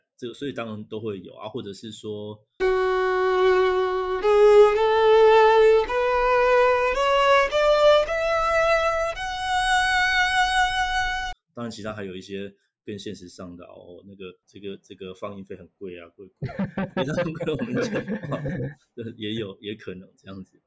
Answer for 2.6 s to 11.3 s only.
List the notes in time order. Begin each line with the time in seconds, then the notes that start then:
2.60 F#4
4.22 G#4
4.75 A4
5.87 B4
6.94 C#5
7.51 D5
8.07 E5
9.15 F#5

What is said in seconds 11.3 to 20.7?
当然其他还有一些。更现实上的哦，那个这个这个放映费很贵啊，贵贵，非常跟我们讲，也有也可能这样子。